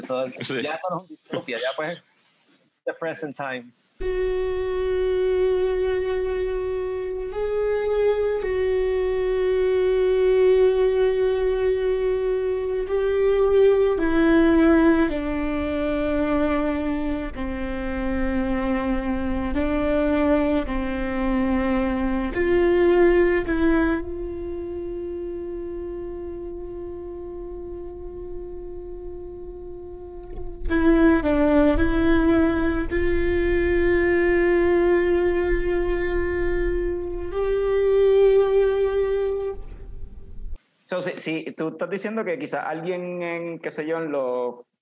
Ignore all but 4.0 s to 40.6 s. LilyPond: \new Staff \with { instrumentName = "viola" } { \time 4/4 \tempo 4 = 54 fis'2. gis'4 | fis'1 | g'4 e'4 d'2 | c'2 d'4 c'4~ |
c'8 f'4 e'8 f'2~ | f'1 | e'8 d'8 e'4 f'2~ | f'2 g'2 | }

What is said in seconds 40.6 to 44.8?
So, si, si tú estás diciendo que quizás alguien en, qué sé yo, en los